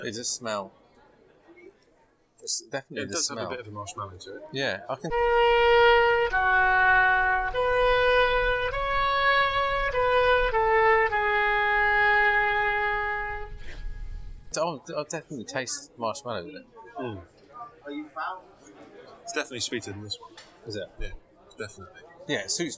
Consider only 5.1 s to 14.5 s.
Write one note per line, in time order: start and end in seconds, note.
5.10 6.30 A#4
6.31 7.51 F#4
7.53 8.72 B4
8.72 9.92 C#5
9.93 10.52 B4
10.52 11.10 A4
11.10 13.50 G#4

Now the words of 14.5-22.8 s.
T- I'll, I'll definitely taste marshmallow in it. Mm. It's definitely sweeter than this one. Is it? Yeah, definitely. Yeah, it suits